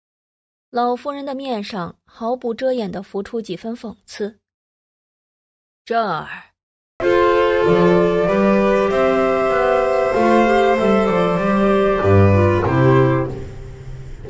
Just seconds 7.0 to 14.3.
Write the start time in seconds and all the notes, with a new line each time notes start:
7.00 F4 A4 C5
7.65 F3 D5
8.27 G3 G4 B4
8.89 C4 C5 E5
9.49 B3
10.13 A3 F4 F5
10.45 G4
10.77 G3 A4 E5
11.05 F3 D5
11.37 G3 G4
12.01 G2 B4
12.33 F4
12.64 C3 E4 G4 C5